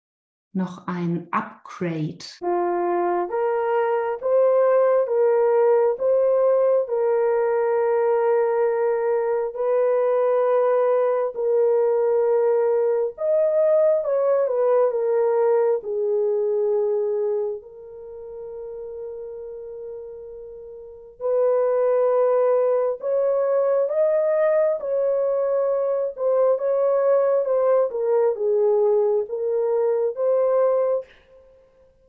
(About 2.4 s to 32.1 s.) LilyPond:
\new Staff \with { instrumentName = "horn" } { \time 4/4 \tempo 4 = 67 f'4 ais'4 c''4 ais'4 | c''4 ais'2. | b'2 ais'2 | dis''4 cis''8 b'8 ais'4 gis'4~ |
gis'4 ais'2.~ | ais'4 b'2 cis''4 | dis''4 cis''4. c''8 cis''4 | c''8 ais'8 gis'4 ais'4 c''4 | }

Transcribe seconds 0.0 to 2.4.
Noch ein Upgrade,